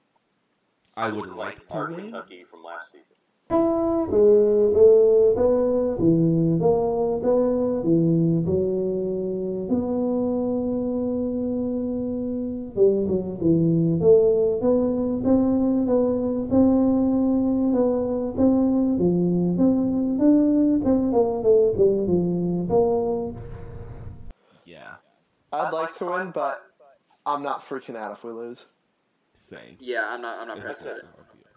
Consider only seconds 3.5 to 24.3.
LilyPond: \new Staff \with { instrumentName = "tuba" } { \time 4/4 \tempo 4 = 97 e'4 gis4 a4 b4 | e4 ais4 b4 e4 | fis2 b2~ | b2. g8 fis8 |
e4 a4 b4 c'4 | b4 c'2 b4 | c'4 f4 c'4 d'4 | c'8 ais8 a8 g8 f4 ais4 | }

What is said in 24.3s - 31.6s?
Yeah, I'd like to win, but I'm not freaking out if we lose same. Yeah, I'm not. I'm not That's pressed with it.